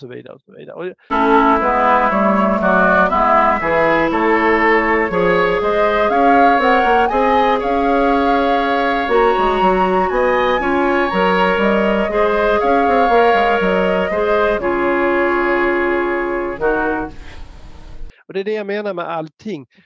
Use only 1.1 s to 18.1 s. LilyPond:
<<
  \new Staff \with { instrumentName = "flute" } { \time 4/4 \tempo 4 = 120 a'4 b'4 cis''4 d''4 | e''2 cis''2~ | cis''4 dis''4 f''4 fis''4 | gis''4 f''2. |
ais''2 gis''2 | ais''4 dis''2 f''4~ | f''4 dis''2 cis''4~ | cis''2. ais'4 | }
  \new Staff \with { instrumentName = "oboe" } { \time 4/4 e'2. fis'4 | e'4 gis'4 a'2 | cis''4 c''4 cis''2 | dis''4 cis''2.~ |
cis''2 dis''4 cis''4~ | cis''2 c''4 cis''4~ | cis''2 c''4 gis'4~ | gis'2. fis'4 | }
  \new Staff \with { instrumentName = "clarinet" } { \time 4/4 cis'4 b4 a2 | b4 e'2. | gis'2. ais'4 | gis'1 |
fis'2. f'4 | ais'2 gis'2 | ais'2 gis'4 f'4~ | f'2. dis'4 | }
  \new Staff \with { instrumentName = "bassoon" } { \time 4/4 a4 gis4 g4 fis4 | gis4 e4 a2 | f4 gis4 cis'4 c'8 ais8 | c'4 cis'2. |
ais8 gis8 fis4 b4 cis'4 | fis4 g4 gis4 cis'8 c'8 | ais8 gis8 fis4 gis4 cis4~ | cis2. dis4 | }
>>